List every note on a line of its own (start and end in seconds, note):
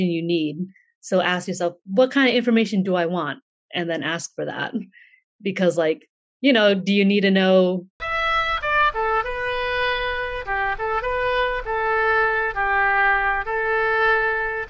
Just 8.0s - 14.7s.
8.00 8.61 E5
8.61 8.92 D5
8.94 9.24 A4
9.24 10.45 B4
10.45 10.75 G4
10.78 11.02 A4
11.02 11.62 B4
11.65 12.54 A4
12.54 13.45 G4
13.45 14.66 A4